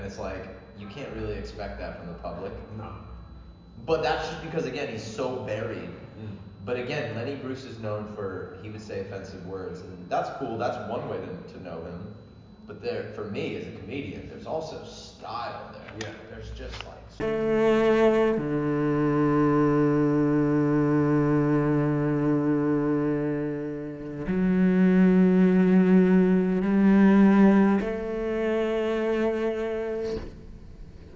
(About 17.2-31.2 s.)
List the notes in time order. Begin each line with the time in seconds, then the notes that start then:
17.20 A3
18.37 D3
24.27 F#3
26.62 G3
27.80 A3